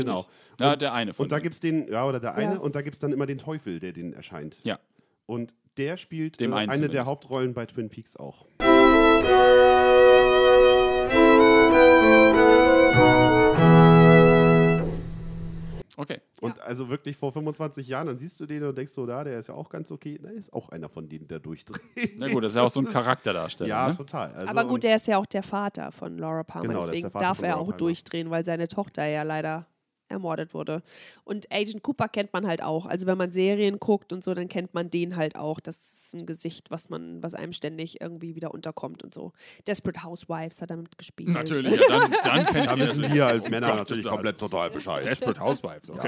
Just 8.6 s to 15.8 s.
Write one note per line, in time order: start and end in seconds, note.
8.60 9.22 C4
8.60 9.23 E4
8.60 8.91 G4
8.60 9.22 E5
8.91 9.22 A4
9.22 11.07 B3
9.22 11.09 F#4
9.22 11.10 B4
9.22 11.08 D#5
11.07 11.68 C4
11.07 12.94 E4
11.07 11.71 A4
11.07 11.39 E5
11.39 11.70 F#5
11.71 12.00 B3
11.71 12.02 B4
11.71 12.33 G5
12.00 12.31 A3
12.00 12.33 C5
12.33 12.93 B3
12.33 12.62 A4
12.33 13.57 F#5
12.62 12.93 C5
12.93 13.55 B2
12.93 13.56 D#4
12.93 13.25 B4
13.26 13.57 A4
13.56 14.80 E3
13.56 14.81 B3
13.56 14.81 G#4
13.56 14.82 E5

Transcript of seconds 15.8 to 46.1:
Okay. Und also wirklich vor 25 Jahren, dann siehst du den und denkst so, da, der ist ja auch ganz okay. Na, ist auch einer von denen, der durchdreht. Na gut, das ist ja auch so ein Charakterdarsteller. ja, ne? total. Also, Aber gut, der ist ja auch der Vater von Laura Palmer, Genau, deswegen darf er auch Palmer. durchdrehen, weil seine Tochter ja leider ermordet wurde. Und Agent Cooper kennt man halt auch. Also wenn man Serien guckt und so, dann kennt man den halt auch. Das ist ein Gesicht, was man, was einem ständig irgendwie wieder unterkommt und so. Desperate Housewives hat er mitgespielt. Natürlich, ja, dann, dann kenn da wissen wir als Oh Männer Gott, natürlich komplett total Bescheid. Desperate Housewives, okay.